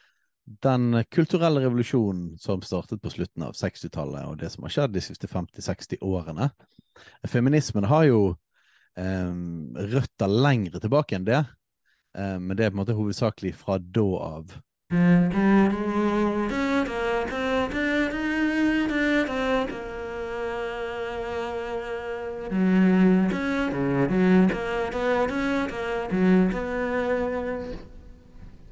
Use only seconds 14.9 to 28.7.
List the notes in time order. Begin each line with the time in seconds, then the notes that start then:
14.90 F3
15.33 G3
15.70 G#3
16.50 C#4
16.86 A#3
17.30 C4
17.72 D4
18.11 D#4
18.89 D4
19.27 C4
19.70 A#3
22.50 F#3
23.32 C#4
23.72 C#3
24.09 F#3
24.52 A#3
24.92 B3
25.29 C#4
25.69 A#3
26.11 F#3
26.52 B3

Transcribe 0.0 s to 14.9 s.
den kulturelle revolusjonen som startet på slutten av 60-tallet, og det som har skjedd de siste 50-60 årene. Feminismen har jo eh, røtter lengre tilbake enn det, eh, men det er på en måte hovedsakelig fra da av.